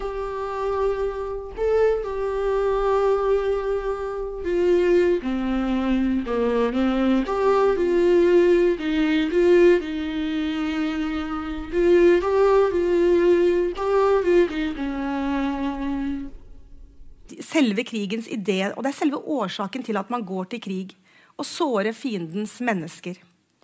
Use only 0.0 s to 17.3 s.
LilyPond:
\new Staff \with { instrumentName = "viola" } { \time 4/4 \tempo 4 = 118 g'2. a'4 | g'1~ | g'8. f'4. c'4.~ c'16~ | c'16 ais4 c'4 g'4 f'8.~ |
f'4~ f'16 dis'4 f'4 dis'8.~ | dis'2. f'4 | g'4 f'2 g'4 | f'8 dis'8 cis'2. | }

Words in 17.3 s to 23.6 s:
selve krigens idé, og det er selve årsaken til at man går til krig. Å såre fiendens mennesker.